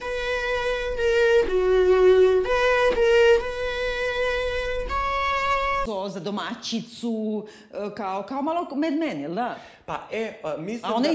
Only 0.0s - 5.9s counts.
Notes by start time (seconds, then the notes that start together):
0.00 B4
0.97 A#4
1.47 F#4
2.45 B4
2.95 A#4
3.40 B4
4.89 C#5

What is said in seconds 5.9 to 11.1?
za domaćicu, e, kao, kao malo Mad Men, jel da? Pa, e, a, mislim A one da...